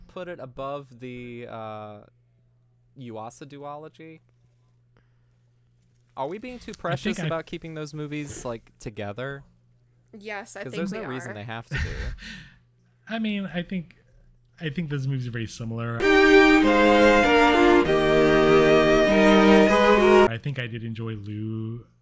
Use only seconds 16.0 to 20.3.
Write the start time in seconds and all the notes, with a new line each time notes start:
16.00 D#4 G4 G5
16.62 G#3 C5 F5
17.22 A#3 D4 A#4
17.54 F4
17.85 D#3 A#3 G4 D#5
19.05 G3 D#4 A#4
19.68 G#3 G#4 B4
19.97 F#4 A#4